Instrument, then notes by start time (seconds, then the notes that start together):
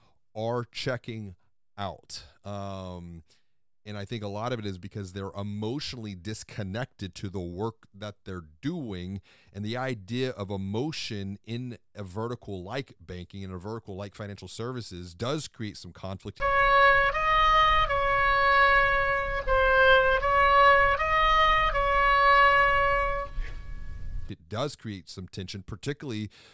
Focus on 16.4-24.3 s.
oboe
16.40 C#5
17.12 D#5
17.88 C#5
19.46 C5
20.21 C#5
20.98 D#5
21.73 C#5